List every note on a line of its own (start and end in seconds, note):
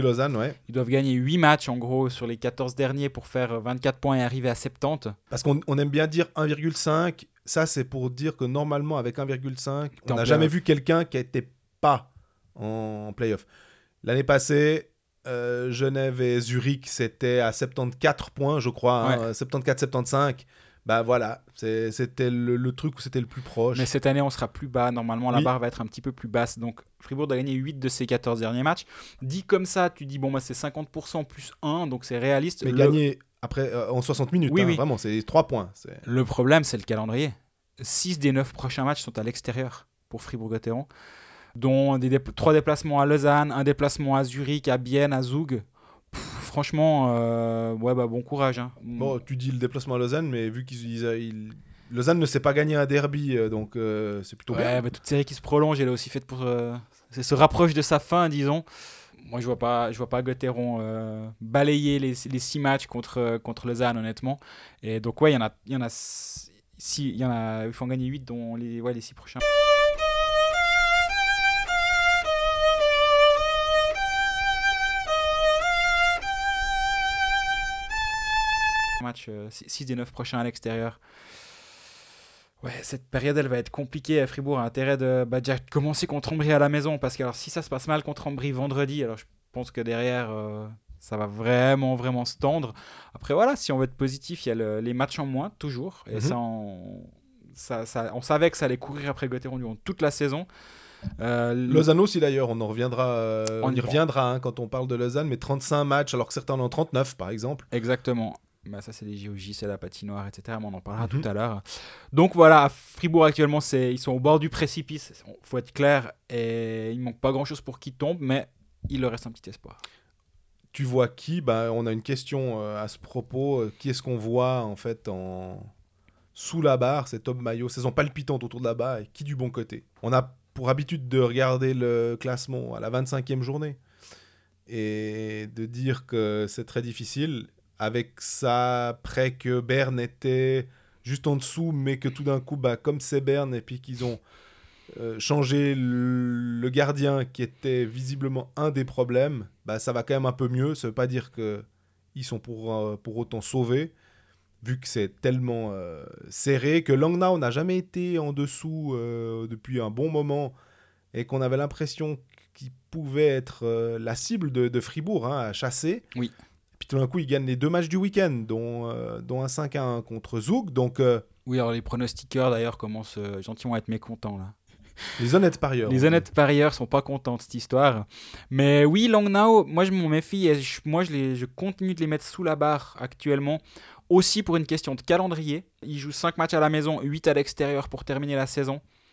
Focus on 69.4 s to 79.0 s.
69.40 69.95 D5
69.98 70.53 D#5
70.53 71.08 F5
71.08 71.65 G5
71.67 72.24 F5
72.24 72.80 D#5
72.80 73.36 D5
73.36 73.93 D#5
73.95 75.07 G5
75.07 75.61 D#5
75.61 76.18 F5
76.21 77.89 G5
77.89 79.00 A5